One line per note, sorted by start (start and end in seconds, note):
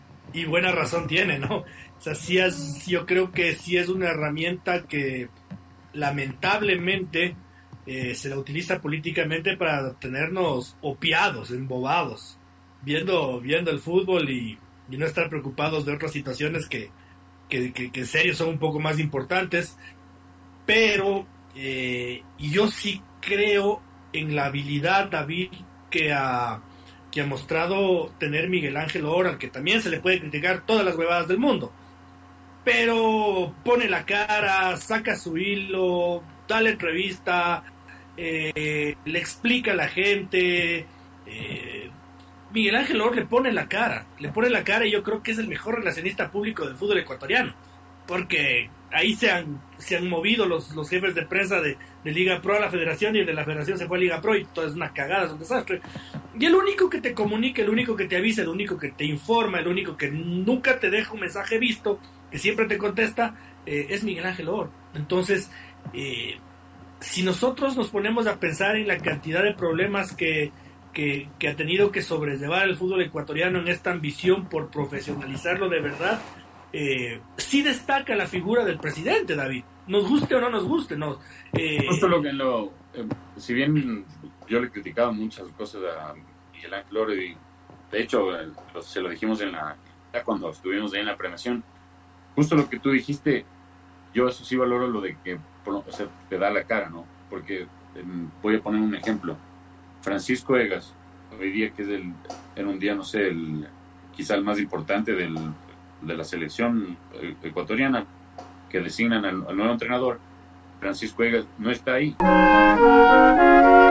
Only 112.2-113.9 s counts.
112.20 112.49 F#3
112.20 112.76 D#4
112.20 112.75 C5
112.20 112.77 G#5
112.51 112.78 G#3
112.75 113.07 A#3
112.75 113.05 C#4
112.75 113.31 A#4
112.82 113.37 F#5
113.08 113.35 C4
113.08 113.36 D#4
113.35 113.91 C#4
113.35 113.62 F4
113.35 113.62 G#4
113.35 113.91 F5
113.62 113.90 F#4
113.62 113.91 A#4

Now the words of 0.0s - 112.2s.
y buena razón tiene, ¿no? O sea, sí es, yo creo que sí es una herramienta que lamentablemente eh, se la utiliza políticamente para tenernos opiados, embobados, viendo, viendo el fútbol y, y no estar preocupados de otras situaciones que, que, que, en serio son un poco más importantes. Pero, eh, yo sí creo en la habilidad, David, que ha, que ha mostrado tener Miguel Ángel Oral, que también se le puede criticar todas las huevadas del mundo. Pero pone la cara, saca su hilo, da la entrevista, eh, le explica a la gente. Eh, Miguel Ángel Or le pone la cara, le pone la cara y yo creo que es el mejor relacionista público del fútbol ecuatoriano. Porque ahí se han, se han movido los, los jefes de prensa de, Liga Pro a la federación y el de la federación se fue a Liga Pro y todo es una cagada, es un desastre. Y el único que te comunica, el único que te avisa, el único que te informa, el único que nunca te deja un mensaje visto, que siempre te contesta, eh, es Miguel Ángel Or. Entonces, eh, si nosotros nos ponemos a pensar en la cantidad de problemas que, que, ha tenido que sobrellevar el fútbol ecuatoriano en esta ambición por profesionalizarlo de verdad, eh, sí destaca la figura del presidente, David. Nos guste o no nos guste, no. Eh, Justo lo que lo, eh, si bien yo le he criticado muchas cosas a Miguel Ángel y de hecho se lo dijimos en la cuando estuvimos ahí en la premiación, justo lo que tú dijiste, yo eso sí valoro lo de que o sea, te da la cara, ¿no? Porque em, voy a poner un ejemplo. Francisco Egas, hoy día que es el, era un día, no sé, el, quizá el más importante del de la selección eh, ecuatoriana que designan al, nuevo entrenador, Francisco Egas, no está ahí.